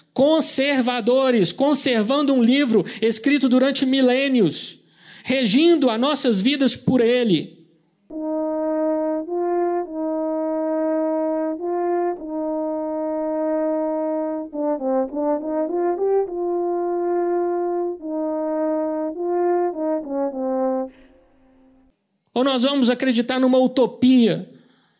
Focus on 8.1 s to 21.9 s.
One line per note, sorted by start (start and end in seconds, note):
8.10 9.27 D#4
9.27 9.85 F4
9.85 11.58 D#4
11.58 12.16 F4
12.18 14.51 D#4
14.52 14.78 D4
14.78 15.07 C4
15.11 15.39 D4
15.39 15.68 D#4
15.68 15.97 F4
15.97 16.26 G4
16.27 17.99 F4
17.99 19.14 D#4
19.14 19.73 F4
19.73 20.02 D#4
20.03 20.31 C#4
20.31 20.89 C4